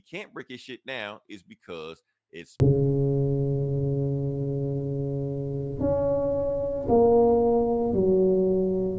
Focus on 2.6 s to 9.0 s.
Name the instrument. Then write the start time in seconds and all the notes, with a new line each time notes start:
tuba
2.60 C#3
5.79 C#4
6.89 A#3
7.93 F#3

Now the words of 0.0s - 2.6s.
can't break his shit now is because it's